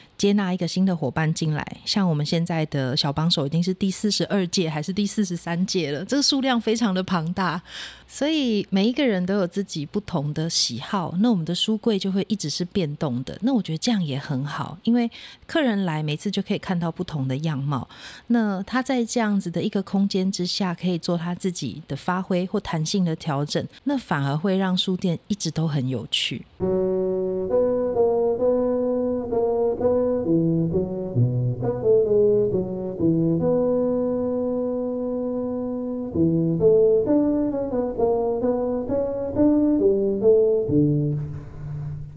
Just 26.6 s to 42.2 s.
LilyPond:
\new Staff \with { instrumentName = "tuba" } { \time 4/4 \tempo 4 = 132 fis2 b4 ais4 | b2 ais4 b4 | e4 fis4 b,4 b8 a8 | gis4 fis4 e4 b4~ |
b1~ | b4 e4 a4 d'4 | cis'8 b8 ais4 b4 cis'4 | d'4 g4 a4 d4 | }